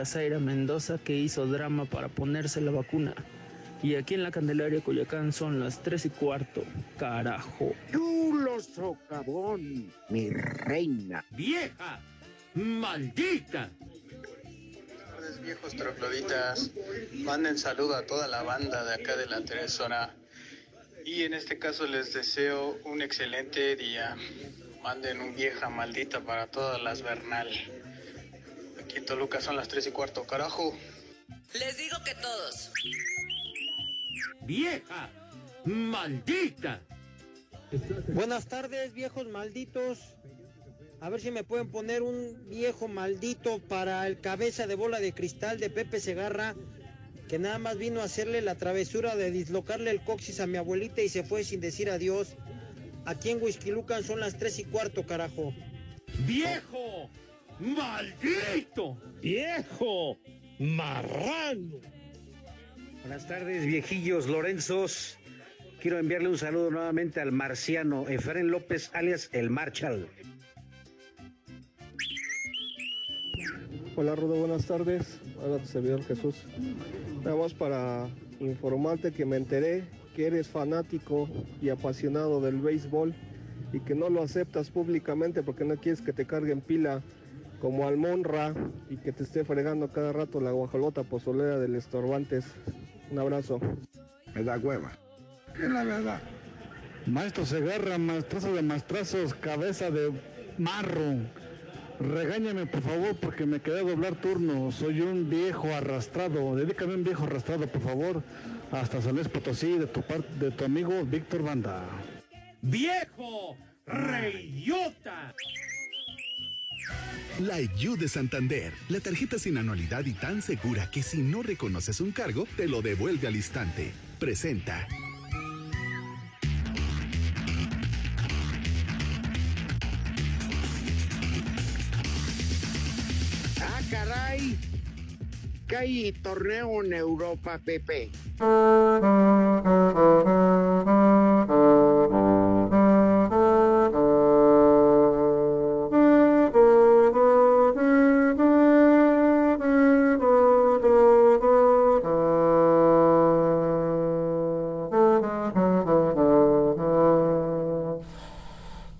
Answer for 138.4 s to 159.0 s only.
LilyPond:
\new Staff \with { instrumentName = "bassoon" } { \time 4/4 \tempo 4 = 98 a4 g4 fis8 e8 fis4 | g4 d4 g,4 g4 | a4 d2.~ | d16 d'4 ais4 b4 cis'8.~ |
cis'16 d'2 cis'4 b8.~ | b16 ais4 b4 e4.~ e16~ | e2. a8 gis8 | fis8 e8 d4 e2 | }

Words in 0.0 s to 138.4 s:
Zaira Mendoza, que hizo drama para ponerse la vacuna. Y aquí en la Candelaria Coyacán son las tres y cuarto. Carajo. Chulo socavón, mi reina. ¡Vieja! ¡Maldita! viejos trogloditas, manden saludo a toda la banda de acá de la Teresona y en este caso les deseo un excelente día. Manden un vieja maldita para todas las Bernal. Aquí en Toluca son las tres y cuarto, carajo. Les digo que todos. ¡Vieja! ¡Maldita! Buenas tardes, viejos malditos. A ver si me pueden poner un viejo maldito para el cabeza de bola de cristal de Pepe Segarra, que nada más vino a hacerle la travesura de dislocarle el coxis a mi abuelita y se fue sin decir adiós. Aquí en Huizquilucan son las tres y cuarto, carajo. ¡Viejo! ¡Maldito! ¡Viejo! ¡Marrano! Buenas tardes, viejillos Lorenzos. Quiero enviarle un saludo nuevamente al marciano Efren López, alias el Marshall. Hola Rudo, buenas tardes. Hola tu servidor Jesús. Nada más para informarte que me enteré que eres fanático y apasionado del béisbol y que no lo aceptas públicamente porque no quieres que te carguen pila como Almonra y que te esté fregando cada rato la guajolota pozolera del Estorbantes. Un abrazo. Me da hueva. Es la verdad. Maestro Segarra, maestrazo de maestrazos, cabeza de marro. Regáñame por favor porque me quedé a doblar turno. Soy un viejo arrastrado. Dedícame un viejo arrastrado, por favor. Hasta San Luis Potosí, de tu, par de tu amigo Víctor Banda. ¡Viejo! ¡Reyota! La You de Santander, la tarjeta sin anualidad y tan segura que si no reconoces un cargo, te lo devuelve al instante. Presenta. Ah, caray. Que hay torneo en Europa, Pepe.